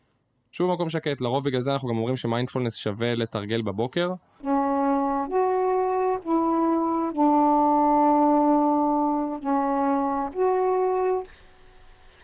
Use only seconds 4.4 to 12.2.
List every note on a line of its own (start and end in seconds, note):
4.40 5.27 C#4
5.27 6.18 F#4
6.22 7.11 E4
7.11 9.38 D4
9.38 10.29 C#4
10.32 11.23 F#4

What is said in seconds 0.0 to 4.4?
שבו במקום שקט, לרוב בגלל זה אנחנו גם אומרים שמיינדפולנס שווה לתרגל בבוקר,